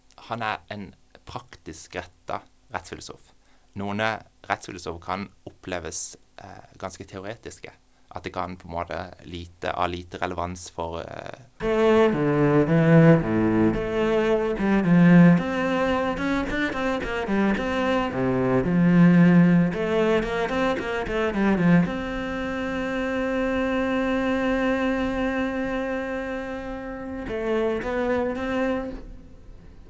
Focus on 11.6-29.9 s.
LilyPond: \new Staff \with { instrumentName = "cello" } { \time 4/4 \tempo 4 = 111 a4 d4 e4 a,4 | a4. g8 f4 c'4~ | c'8 cis'8 d'8 c'8 ais8 g8 c'4 | c4 f2 a4 |
ais8 c'8 ais8 a8 g8 f8 c'4~ | c'1~ | c'1~ | c'4 a4 b4 c'4 | }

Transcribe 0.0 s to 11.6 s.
han er en praktisk retta rettsfilosof. Noen rettsfilosofer kan oppleves eh, ganske teoretiske. At det kan på en måte lite, ha lite relevans for, eh,